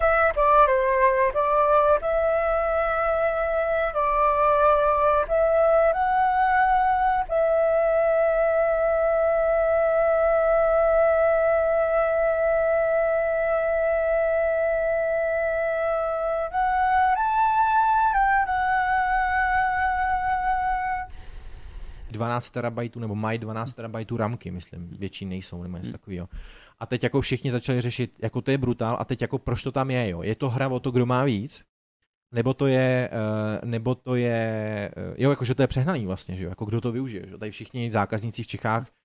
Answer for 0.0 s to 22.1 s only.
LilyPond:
\new Staff \with { instrumentName = "flute" } { \time 4/4 \tempo 4 = 91 e''8 d''8 c''4 d''4 e''4~ | e''2 d''2 | e''4 fis''2 e''4~ | e''1~ |
e''1~ | e''1~ | e''4 fis''4 a''4. g''8 | fis''1 | }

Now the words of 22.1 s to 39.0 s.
12 terabajtů, nebo mají 12 terabajtů ramky, myslím, větší nejsou, nebo něco hmm. takového. A teď jako všichni začali řešit, jako to je brutál, a teď jako proč to tam je, jo? Je to hra o to, kdo má víc, nebo to je, uh, nebo to je, uh, jo, jakože to je přehnaný vlastně, že jo, jako kdo to využije, že jo? Tady všichni zákazníci v Čechách